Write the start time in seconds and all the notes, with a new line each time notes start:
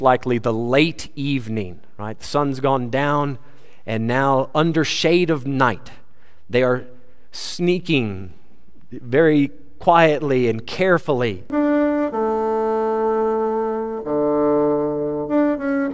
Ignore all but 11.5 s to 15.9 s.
11.50 D4
12.11 A3
14.04 D3
15.28 D4
15.57 C#4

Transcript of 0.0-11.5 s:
likely the late evening, right? The sun's gone down, and now under shade of night, they are sneaking very quietly and carefully,